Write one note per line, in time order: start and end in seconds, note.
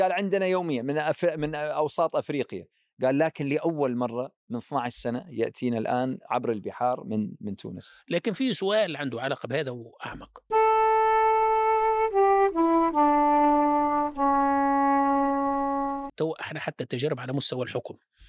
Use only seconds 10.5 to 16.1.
10.50 12.09 A4
12.09 12.49 G4
12.51 12.91 E4
12.91 14.11 D4
14.12 16.10 C#4